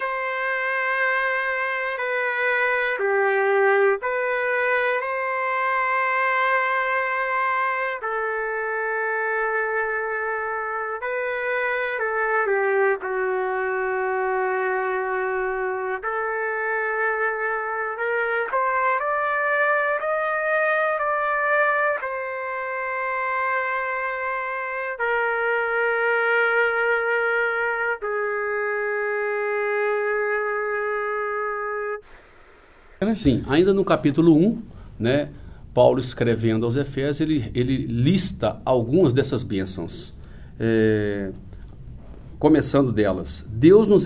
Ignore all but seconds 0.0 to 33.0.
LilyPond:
\new Staff \with { instrumentName = "trumpet" } { \time 4/4 \tempo 4 = 60 c''2 b'4 g'4 | b'4 c''2. | a'2. b'4 | a'8 g'8 fis'2. |
a'2 ais'8 c''8 d''4 | dis''4 d''4 c''2~ | c''4 ais'2. | gis'1 | }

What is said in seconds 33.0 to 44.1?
sim, né? Sim, ainda no capítulo 1, né, Paulo escrevendo aos Efésios, ele, ele lista algumas dessas bênçãos. É, começando delas. Deus nos